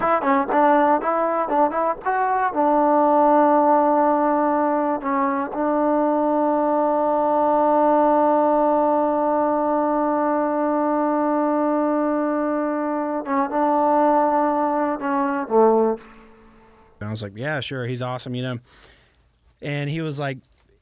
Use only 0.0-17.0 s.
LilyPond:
\new Staff \with { instrumentName = "trombone" } { \time 4/4 \tempo 4 = 120 e'8 cis'8 d'4 e'4 d'8 e'8 | fis'4 d'2.~ | d'2 cis'4 d'4~ | d'1~ |
d'1~ | d'1~ | d'2~ d'8 cis'8 d'4~ | d'2 cis'4 a4 | }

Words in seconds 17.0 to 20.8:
And I was like, yeah, sure. He's awesome, you know. And he was like,